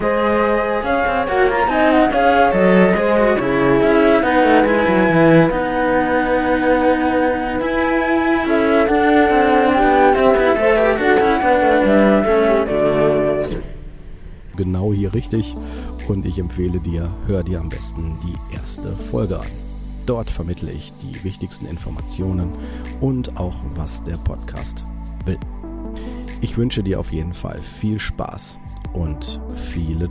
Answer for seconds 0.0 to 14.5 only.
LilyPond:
<<
  \new Staff \with { instrumentName = "flute" } { \time 4/4 \tempo 4 = 142 dis''2 f''4 fis''8 ais''8 | gis''8 fis''8 f''4 dis''2 | cis''4 e''4 fis''4 gis''4~ | gis''4 fis''2.~ |
fis''2 gis''2 | e''4 fis''2 g''4 | e''2 fis''2 | e''2 d''2 | }
  \new Staff \with { instrumentName = "horn" } { \time 4/4 c''2 cis''2 | dis''4 cis''2 c''4 | gis'2 b'2~ | b'1~ |
b'1 | a'2. g'4~ | g'4 c''8 b'8 a'4 b'4~ | b'4 a'8 g'8 fis'2 | }
  \new Staff \with { instrumentName = "cello" } { \time 4/4 gis'2. fis'8 f'8 | dis'4 gis'4 a'4 gis'8 fis'8 | e'2 dis'4 e'4~ | e'4 dis'2.~ |
dis'2 e'2~ | e'4 d'2. | c'8 e'8 a'8 g'8 fis'8 e'8 d'4~ | d'4 cis'4 a2 | }
  \new Staff \with { instrumentName = "cello" } { \time 4/4 gis2 cis'8 c'8 ais4 | c'4 cis'4 fis4 gis4 | cis4 cis'4 b8 a8 gis8 fis8 | e4 b2.~ |
b2 e'2 | cis'4 d'4 c'4~ c'16 b8. | c'8 b8 a4 d'8 cis'8 b8 a8 | g4 a4 d2 | }
>>